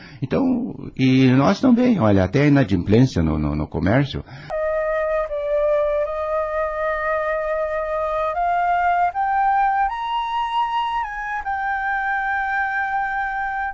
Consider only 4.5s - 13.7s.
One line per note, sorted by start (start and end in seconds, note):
4.50 5.27 D#5
5.28 6.05 D5
6.05 8.34 D#5
8.34 9.10 F5
9.13 9.88 G5
9.88 11.03 A#5
11.03 11.41 G#5
11.44 13.73 G5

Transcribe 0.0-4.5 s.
Então, e nós também, olha, até a inadimplência no, no, no comércio,